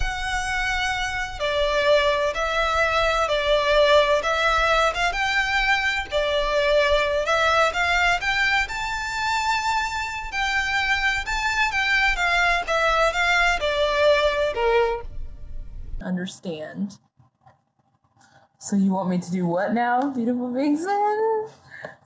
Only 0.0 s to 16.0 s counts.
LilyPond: \new Staff \with { instrumentName = "violin" } { \time 4/4 \tempo 4 = 128 fis''2. d''4~ | d''4 e''2 d''4~ | d''4 e''4. f''8 g''4~ | g''4 d''2~ d''8 e''8~ |
e''8 f''4 g''4 a''4.~ | a''2 g''2 | a''4 g''4 f''4 e''4 | f''4 d''2 ais'4 | }